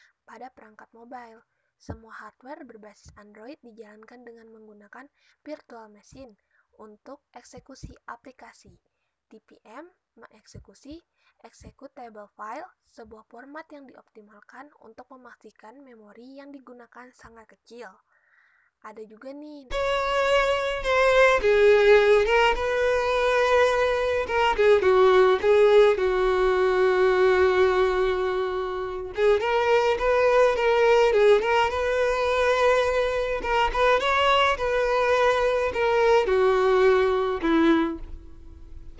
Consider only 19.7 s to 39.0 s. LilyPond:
\new Staff \with { instrumentName = "violin" } { \time 4/4 \tempo 4 = 105 cis''2 c''4 gis'4~ | gis'8 ais'8 b'2. | ais'8 gis'8 fis'4 gis'4 fis'4~ | fis'1~ |
fis'8 gis'8 ais'4 b'4 ais'4 | gis'8 ais'8 b'2. | ais'8 b'8 cis''4 b'2 | ais'4 fis'2 e'4 | }